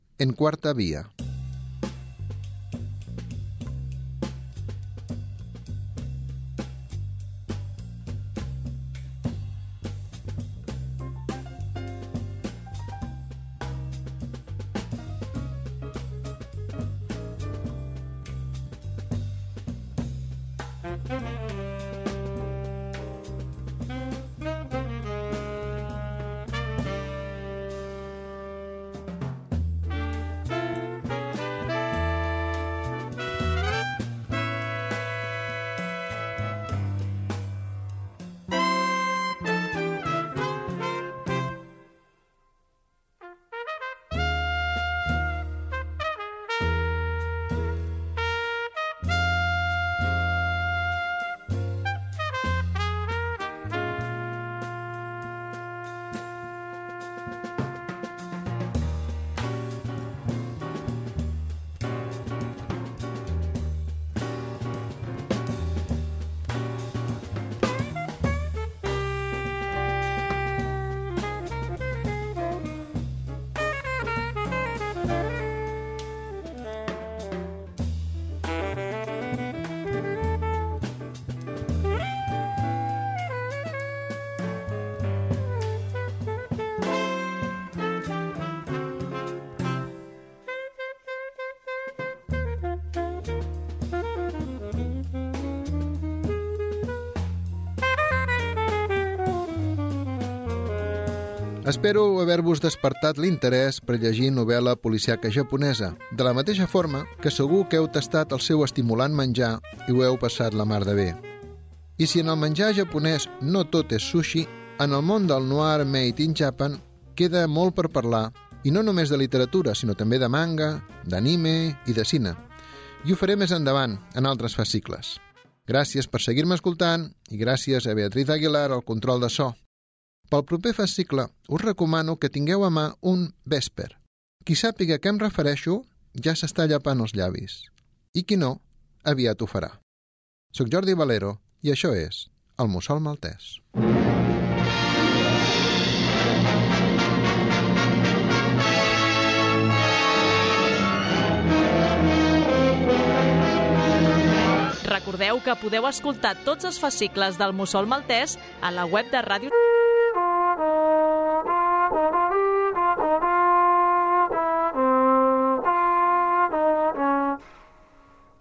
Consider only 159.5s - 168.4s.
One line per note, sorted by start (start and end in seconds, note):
159.50 160.14 A#4
160.14 160.57 F4
160.57 161.45 D#4
161.47 161.90 F4
161.93 162.12 D#4
162.12 162.30 F4
162.30 162.74 G4
162.74 162.96 F4
163.01 163.21 D#4
163.21 164.30 F4
164.32 164.74 E4
164.74 165.61 C4
165.64 166.50 F4
166.50 166.94 D#4
166.95 167.38 C#4